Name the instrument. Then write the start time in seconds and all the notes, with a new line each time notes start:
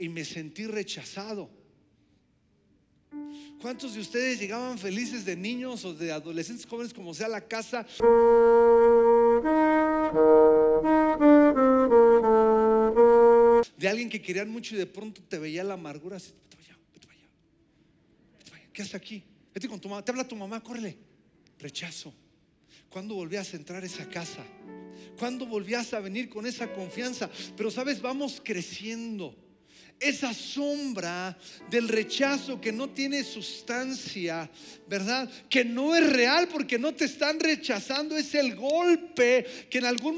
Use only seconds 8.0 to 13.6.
bassoon
8.00 A#3
9.42 D#4
10.12 D#3
10.82 D#4
11.18 D4
11.54 C4
11.89 A#3
12.20 A3
12.94 A#3